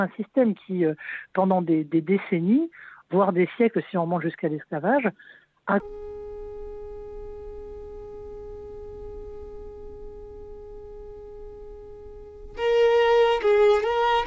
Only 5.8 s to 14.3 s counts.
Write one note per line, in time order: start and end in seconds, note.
5.80 12.56 G#4
12.56 13.41 A#4
13.42 13.83 G#4
13.83 14.25 A#4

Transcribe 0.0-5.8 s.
un système qui, euh, pendant des, des, décennies, voire des siècles, si on monte jusqu'à l'esclavage, a